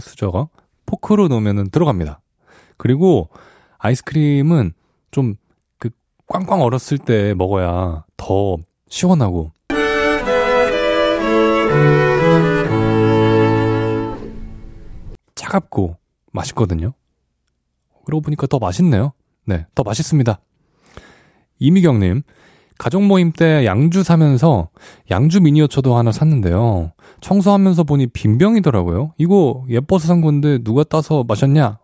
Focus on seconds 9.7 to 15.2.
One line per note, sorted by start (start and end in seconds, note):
9.70 10.19 D4
9.70 10.21 A4
9.70 10.22 F#5
9.76 10.22 D4
10.19 11.20 G#3
10.19 10.68 B3
10.19 11.21 B4
10.25 10.71 E5
10.70 11.67 E4
10.70 11.19 D5
11.20 11.69 A3
11.20 12.19 A4
11.20 11.69 C#5
11.69 12.18 D3
11.69 12.18 F#4
11.69 12.66 B4
12.18 12.67 E3
12.18 12.41 E4
12.18 12.67 G#4
12.41 12.65 D4
12.67 14.13 A2
12.67 14.14 C#4
12.67 14.14 E4
12.67 14.15 A4